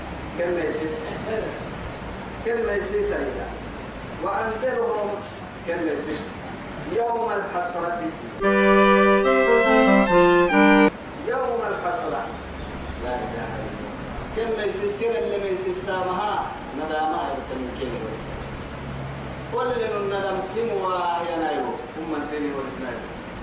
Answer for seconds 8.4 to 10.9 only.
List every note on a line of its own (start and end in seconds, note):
8.40 9.23 G3
8.40 9.65 G4
8.40 9.23 B4
8.40 9.24 D5
9.23 9.44 C4
9.23 10.49 C5
9.23 10.06 E5
9.46 9.64 A#3
9.64 9.85 A3
9.64 10.07 C4
9.85 10.06 G3
10.06 10.50 F3
10.06 10.49 F4
10.06 10.48 A5
10.48 10.88 G3
10.48 10.88 D4
10.48 10.88 A#4
10.48 10.88 G5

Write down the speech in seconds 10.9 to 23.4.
يوم الحسرة. لا إله إلا الله. كم يسيس كم اللي ما يسيس سامها ندامها يبتمن كيف يسيس كل ندم سن ويا نايو هم سيني ورسنايو